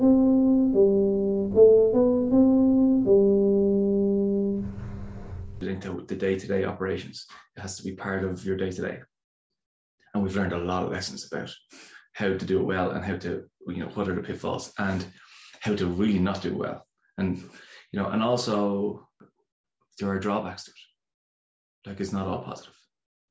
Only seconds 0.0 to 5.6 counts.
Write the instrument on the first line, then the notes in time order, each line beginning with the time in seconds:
tuba
0.00 C4
0.73 G3
1.55 A3
1.93 B3
2.30 C4
3.05 G3